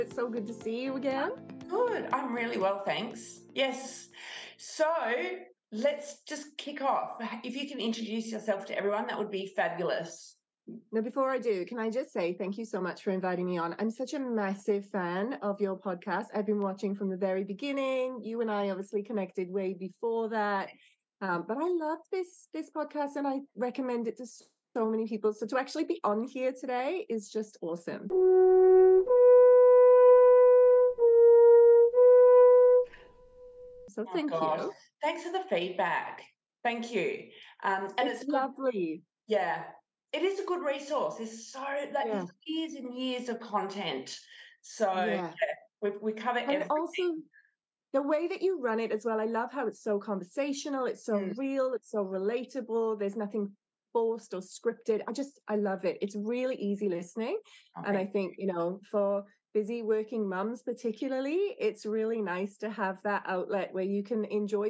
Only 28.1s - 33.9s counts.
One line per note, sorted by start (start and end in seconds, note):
28.10 29.05 F#4
29.06 30.97 B4
30.98 31.93 A#4
31.93 32.88 B4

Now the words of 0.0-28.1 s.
It's so good to see you again. Good. I'm really well, thanks. Yes. So let's just kick off. If you can introduce yourself to everyone, that would be fabulous. Now, before I do, can I just say thank you so much for inviting me on? I'm such a massive fan of your podcast. I've been watching from the very beginning. You and I obviously connected way before that. Um, but I love this this podcast and I recommend it to so many people. So to actually be on here today is just awesome.